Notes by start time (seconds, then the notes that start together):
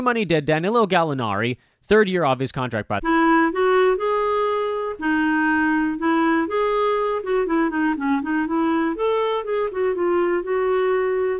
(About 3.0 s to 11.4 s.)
3.02 E4
3.52 F#4
3.96 G#4
4.99 D#4
5.98 E4
6.47 G#4
7.23 F#4
7.46 E4
7.69 D#4
7.96 C#4
8.22 D#4
8.46 E4
8.95 A4
9.44 G#4
9.71 F#4
9.94 F4
10.43 F#4